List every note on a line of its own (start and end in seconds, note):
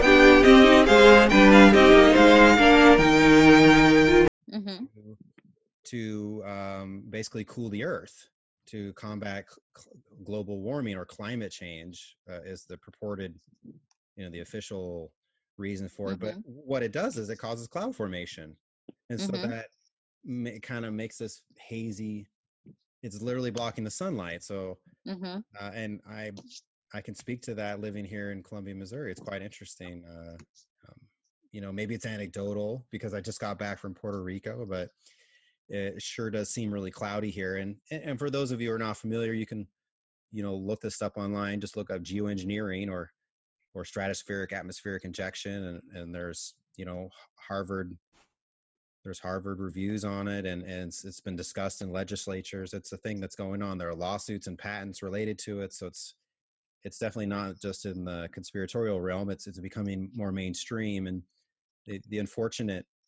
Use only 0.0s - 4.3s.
0.00 0.43 B3
0.00 0.43 D4
0.00 0.87 G4
0.00 0.42 G5
0.42 0.63 C4
0.42 0.88 C4
0.42 0.85 D#5
0.63 0.85 D#4
0.86 1.31 G#3
0.86 1.28 G#4
0.86 1.29 C5
0.86 1.28 F5
1.28 1.74 G3
1.28 1.73 D4
1.28 1.71 B4
1.28 1.50 G5
1.52 1.73 F5
1.71 1.93 C4
1.71 2.58 D#4
1.71 2.11 G4
1.71 2.15 D#5
1.93 2.14 A#3
2.11 2.58 G#3
2.11 2.54 C5
2.11 2.97 F5
2.58 2.98 A#3
2.58 2.99 D4
2.58 4.28 A#4
2.97 4.25 D#3
2.97 4.05 D#4
2.97 4.25 G5
4.07 4.28 F4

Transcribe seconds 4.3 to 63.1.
Mm-hmm. to, to um, basically cool the earth to combat c- c- global warming or climate change uh, is the purported you know the official reason for it but what it does is it causes cloud formation and so Mhm. that ma- kind of makes this hazy it's literally blocking the sunlight so Mm-hmm. uh, and i i can speak to that living here in columbia missouri it's quite interesting uh, um, you know maybe it's anecdotal because i just got back from puerto rico but it sure does seem really cloudy here and and for those of you who are not familiar you can you know look this up online just look up geoengineering or or stratospheric atmospheric injection and and there's you know harvard there's harvard reviews on it and and it's, it's been discussed in legislatures. It's a thing that's going on. There are lawsuits and patents related to it so it's it's definitely not just in the conspiratorial realm it's it's becoming more mainstream and the, the unfortunate